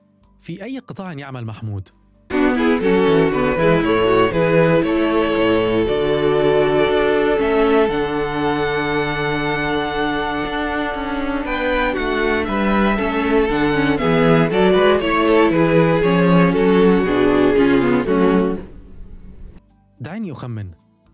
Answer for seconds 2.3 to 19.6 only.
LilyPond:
<<
  \new Staff \with { instrumentName = "violin" } { \time 4/4 \tempo 4 = 118 fis'8 gis'8 a'4 b'4 cis''4 | b'4 cis''2 d''4~ | d''2 e''4 fis''4~ | fis''1~ |
fis''2 g''4 fis''4 | e''2 fis''4 e''4 | d''4 cis''4 b'4 cis''4 | a'4 gis'2 fis'4 | }
  \new Staff \with { instrumentName = "violin" } { \time 4/4 d'8 e'8 fis'4. e'4 fis'8 | gis'4 a'2.~ | a'1~ | a'1~ |
a'2 b'4 fis'4 | b'4 a'2 gis'4 | a'8 b'8 cis''8 a'8 gis'2 | fis'2 f'4 cis'4 | }
  \new Staff \with { instrumentName = "viola" } { \time 4/4 b4 cis'4 b8 gis8 a4 | e'2. fis'4~ | fis'2 cis'4 d'4~ | d'1~ |
d'1~ | d'4 cis'4 d'8 cis'8 b4 | fis'4 e'2 cis'4~ | cis'4 d'4 cis'8 b8 a4 | }
  \new Staff \with { instrumentName = "cello" } { \time 4/4 b4 fis8 e8 d8 e8 a,4 | e4 a4 a,4 d4~ | d4 d'4 a4 d4~ | d1 |
d'4 cis'4 b4 a4 | g4 a4 d4 e4 | fis8 gis8 a4 e4 f4 | fis4 b,4 cis4 fis4 | }
>>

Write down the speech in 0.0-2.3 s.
في أي قطاع يعمل محمود؟